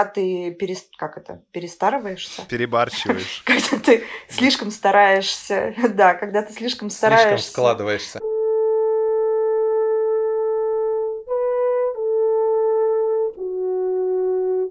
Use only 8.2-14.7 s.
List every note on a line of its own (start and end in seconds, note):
8.20 11.27 A4
11.27 11.94 B4
11.94 13.32 A4
13.37 14.70 F#4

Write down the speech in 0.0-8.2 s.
ты перес... как это? перестарываешься? Перебарщиваешь. Когда ты слишком стараешься, да, когда ты слишком стараешься складываешься.